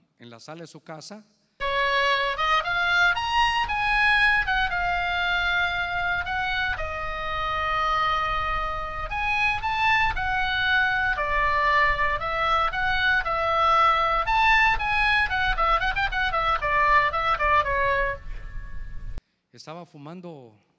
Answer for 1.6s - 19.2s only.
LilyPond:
\new Staff \with { instrumentName = "oboe" } { \time 4/4 \tempo 4 = 116 cis''4. dis''8 f''4 ais''4 | gis''4. fis''8 f''2~ | f''4 fis''4 dis''2~ | dis''2~ dis''8 gis''4 a''8~ |
a''8 fis''2 d''4.~ | d''8 e''4 fis''4 e''4.~ | e''8 a''4 gis''4 fis''8 e''8 fis''16 g''16 | fis''8 e''8 d''4 e''8 d''8 cis''4 | }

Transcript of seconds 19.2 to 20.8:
estaba fumando,